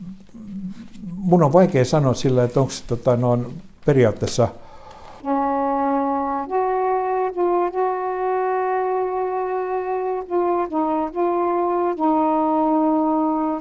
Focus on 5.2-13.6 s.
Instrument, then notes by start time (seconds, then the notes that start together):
saxophone
5.20 C#4
6.46 F#4
7.32 F4
7.70 F#4
10.25 F4
10.68 D#4
11.11 F4
11.95 D#4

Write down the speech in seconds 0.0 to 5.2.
mun on vaikea sanoa sillä, että onko tota, no, periaatteessa